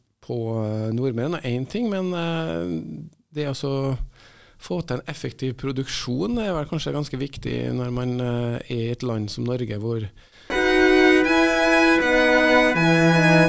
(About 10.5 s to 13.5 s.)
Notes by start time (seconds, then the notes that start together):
10.50 D#4 F#4 B4 F#5
11.24 E4 G#5
12.00 B3 D#4 F#5
12.74 E3 E4 G#5
13.13 D#4